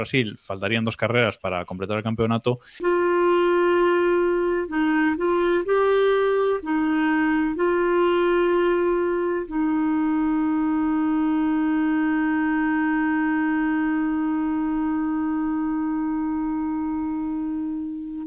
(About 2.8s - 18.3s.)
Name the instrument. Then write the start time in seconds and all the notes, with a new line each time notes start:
clarinet
2.80 F4
4.68 D#4
5.16 F4
5.65 G4
6.62 D#4
7.55 F4
9.47 D#4